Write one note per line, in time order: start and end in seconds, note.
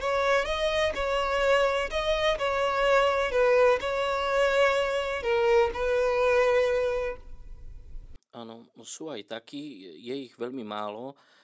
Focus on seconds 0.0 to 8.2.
0.00 0.45 C#5
0.45 0.92 D#5
0.94 1.90 C#5
1.90 2.38 D#5
2.38 3.31 C#5
3.31 3.79 B4
3.80 5.23 C#5
5.23 5.70 A#4
5.73 7.16 B4